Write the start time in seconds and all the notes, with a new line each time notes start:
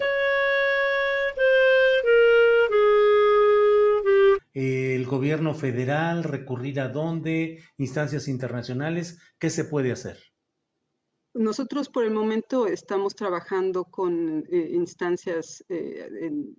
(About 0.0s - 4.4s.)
0.00 C#5
1.36 C5
2.03 A#4
2.69 G#4
4.03 G4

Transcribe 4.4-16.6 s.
¿El gobierno federal recurrir a dónde? ¿Instancias internacionales? ¿Qué se puede hacer? Nosotros por el momento estamos trabajando con eh, instancias eh,